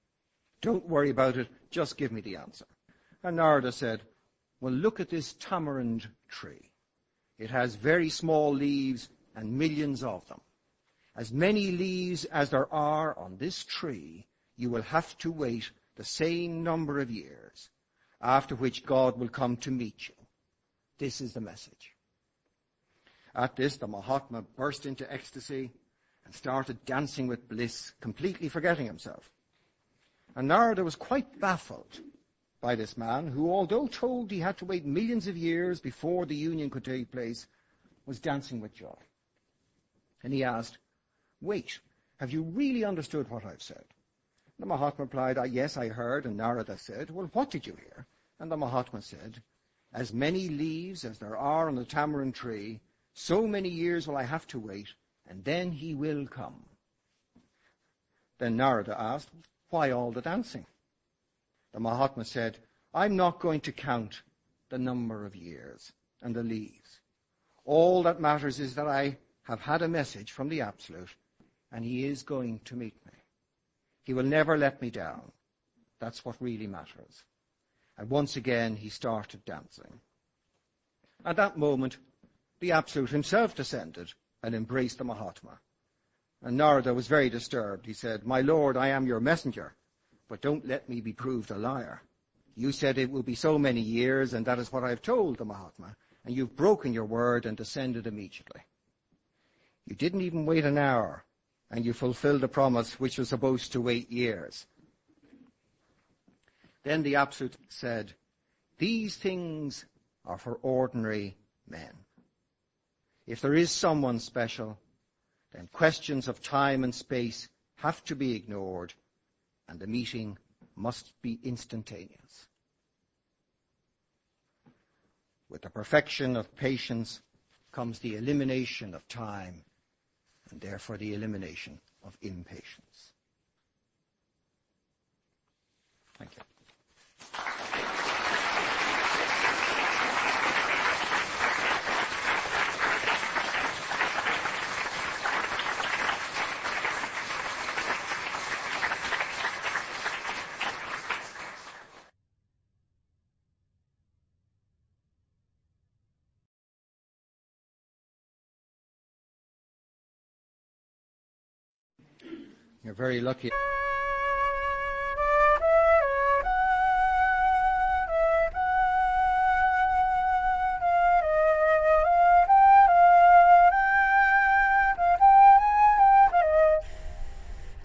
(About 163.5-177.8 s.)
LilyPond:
\new Staff \with { instrumentName = "flute" } { \time 4/4 \tempo 4 = 144 cis''1 | d''4 e''4 cis''4 fis''4~ | fis''2. e''4 | fis''1~ |
fis''4. f''4 dis''4.~ | dis''8 f''4 g''4 f''4.~ | f''8 g''2. f''8 | g''4 gis''4 g''8. f''16 dis''4 | }